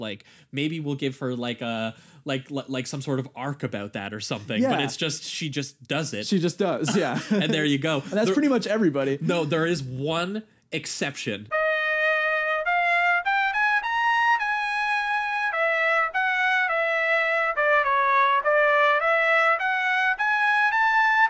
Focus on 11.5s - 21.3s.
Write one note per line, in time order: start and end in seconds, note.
11.51 12.65 D#5
12.65 13.23 F5
13.25 13.53 G5
13.53 13.82 G#5
13.82 14.39 A#5
14.39 15.52 G#5
15.52 16.10 E5
16.13 16.68 F#5
16.68 17.55 E5
17.56 17.84 D5
17.84 18.41 C#5
18.44 19.00 D5
19.00 19.58 E5
19.59 20.16 F#5
20.17 20.71 G#5
20.71 21.29 A5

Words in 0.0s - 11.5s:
Like maybe we'll give her like a like li- like some sort of arc about that or something. But it's just she just does it. She just does, yeah. and there you go. And that's There- pretty much everybody. no, there is one exception,